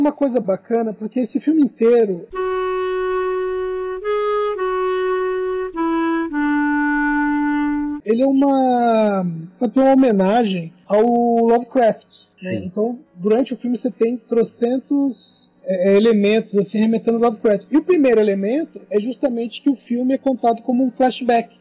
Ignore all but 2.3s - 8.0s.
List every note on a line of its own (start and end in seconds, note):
2.32 4.01 F#4
4.01 4.55 G#4
4.55 5.69 F#4
5.73 6.29 E4
6.29 8.00 D4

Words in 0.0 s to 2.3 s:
uma coisa bacana, porque esse filme inteiro,